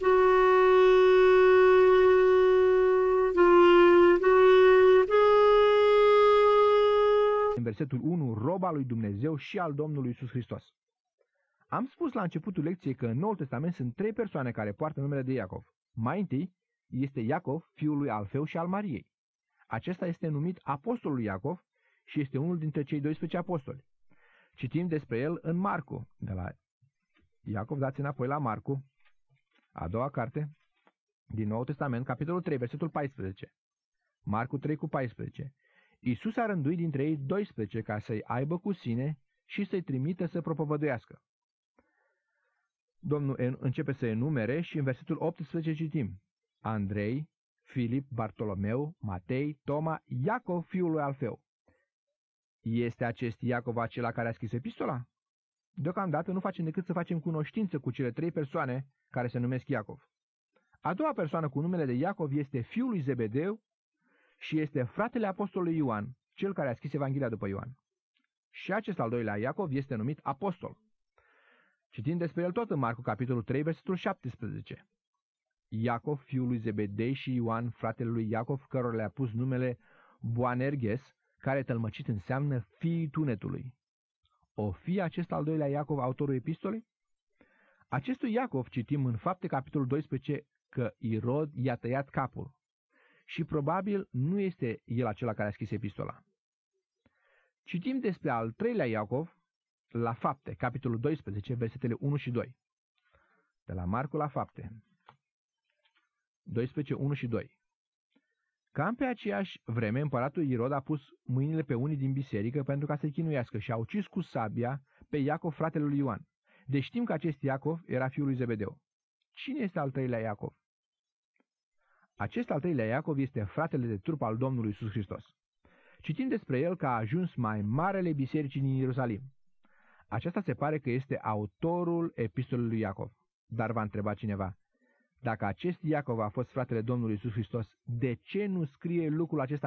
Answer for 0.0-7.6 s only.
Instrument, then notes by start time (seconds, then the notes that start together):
clarinet
0.00 F#4
3.34 F4
4.19 F#4
5.07 G#4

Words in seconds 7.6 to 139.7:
în versetul 1 roba lui Dumnezeu și al Domnului Isus Hristos. Am spus la începutul lecției că în Noul Testament sunt trei persoane care poartă numele de Iacov. Mai întâi este Iacov, fiul lui Alfeu și al Mariei. Acesta este numit Apostolul Iacov și este unul dintre cei 12 apostoli. Citim despre el în Marcu, de la Iacov, dați înapoi la Marcu, a doua carte, din Noul Testament, capitolul 3, versetul 14. Marcu 3 cu 14. Iisus a rânduit dintre ei 12 ca să-i aibă cu sine și să-i trimită să propovăduiască. Domnul începe să enumere și în versetul 18 citim Andrei, Filip, Bartolomeu, Matei, Toma, Iacov, fiul lui Alfeu. Este acest Iacov acela care a scris epistola? Deocamdată nu facem decât să facem cunoștință cu cele trei persoane care se numesc Iacov. A doua persoană cu numele de Iacov este fiul lui Zebedeu și este fratele apostolului Ioan, cel care a scris Evanghelia după Ioan. Și acest al doilea Iacov este numit apostol. Citim despre el tot în Marcu, capitolul 3, versetul 17. Iacov, fiul lui Zebedei și Ioan, fratele lui Iacov, cărora le-a pus numele Boanerges, care tălmăcit înseamnă fiii tunetului. O fi acest al doilea Iacov autorul epistolei? Acestui Iacov citim în fapte capitolul 12 că Irod i-a tăiat capul și probabil nu este el acela care a scris epistola. Citim despre al treilea Iacov la fapte, capitolul 12, versetele 1 și 2. De la Marcu la fapte. 12, 1 și 2. Cam pe aceeași vreme, împăratul Irod a pus mâinile pe unii din biserică pentru ca să chinuiască și a ucis cu sabia pe Iacov, fratele lui Ioan. Deci știm că acest Iacov era fiul lui Zebedeu. Cine este al treilea Iacov? Acest al treilea Iacov este fratele de trup al Domnului Iisus Hristos. Citim despre el că a ajuns mai marele bisericii din Ierusalim. Acesta se pare că este autorul epistolului lui Iacov. Dar va întreba cineva, dacă acest Iacov a fost fratele Domnului Isus Hristos, de ce nu scrie lucrul acesta